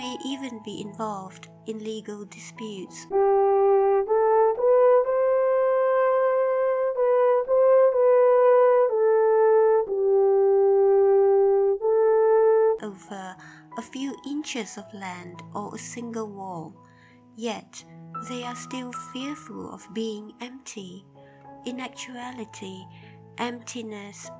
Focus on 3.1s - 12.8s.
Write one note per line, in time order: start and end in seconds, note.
3.10 4.07 G4
4.07 4.55 A4
4.57 5.04 B4
5.04 6.95 C5
6.95 7.43 B4
7.47 7.92 C5
7.92 8.88 B4
8.88 9.85 A4
9.87 11.80 G4
11.80 12.77 A4